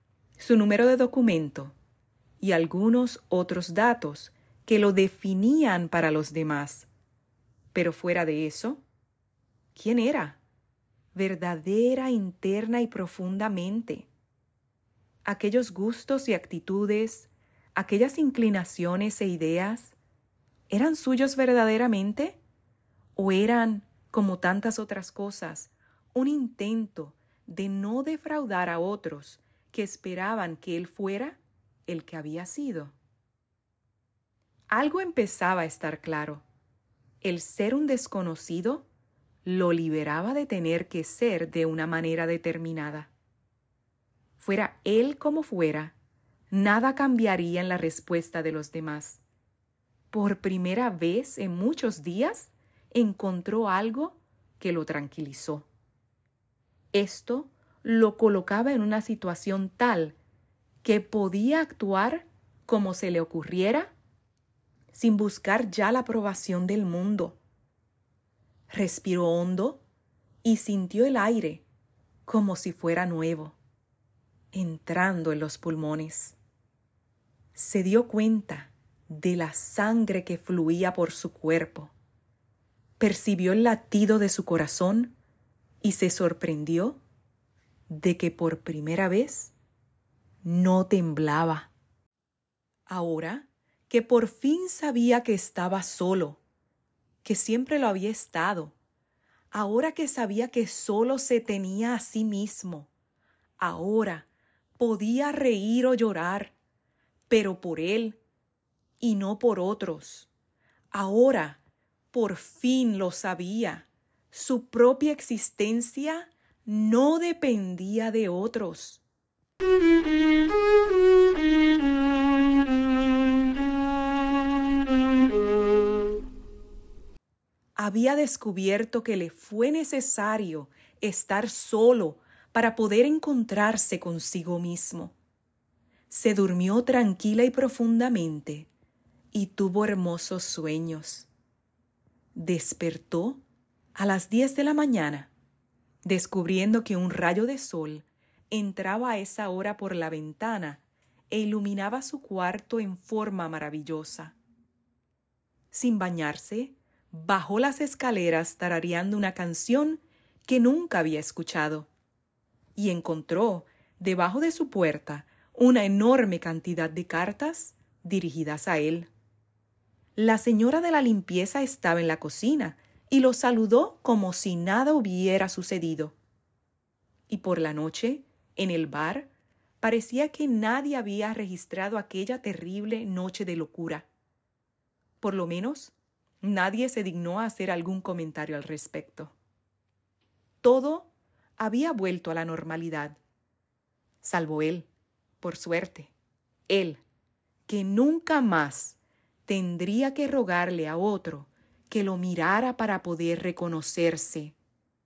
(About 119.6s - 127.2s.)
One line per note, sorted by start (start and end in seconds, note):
119.60 119.80 F#4
119.80 120.02 E4
120.05 120.48 D#4
120.49 120.89 G#4
120.89 121.33 F#4
121.36 121.79 D#4
121.79 122.66 C#4
122.66 123.53 C4
123.56 124.86 C#4
124.86 125.29 C4
125.29 126.17 G#3